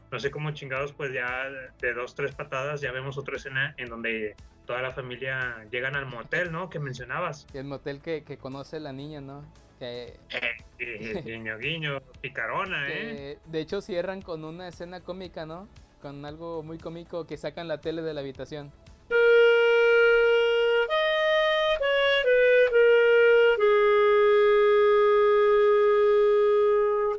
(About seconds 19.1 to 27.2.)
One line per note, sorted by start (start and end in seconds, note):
19.10 20.88 A#4
20.88 21.78 D#5
21.79 22.24 C#5
22.24 22.69 B4
22.70 23.57 A#4
23.57 27.16 G#4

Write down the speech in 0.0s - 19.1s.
No sé cómo chingados, pues ya de dos, tres patadas ya vemos otra escena en donde toda la familia llegan al motel, ¿no? Que mencionabas. el motel que, que conoce la niña, ¿no? Que, Eh, guiño, guiño, picarona, ¿eh? de hecho cierran con una escena cómica, ¿no? Con algo muy cómico que sacan la tele de la habitación.